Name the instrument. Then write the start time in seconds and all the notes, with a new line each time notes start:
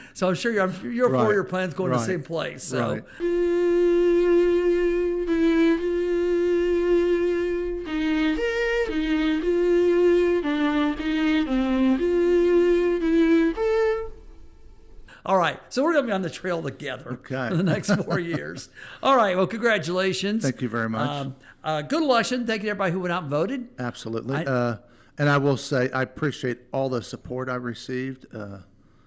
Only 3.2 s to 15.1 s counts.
viola
3.20 F4
5.27 E4
5.78 F4
7.86 D#4
8.37 A#4
8.88 D#4
9.42 F4
10.43 D4
10.99 D#4
11.46 C4
11.99 F4
13.01 E4
13.56 A4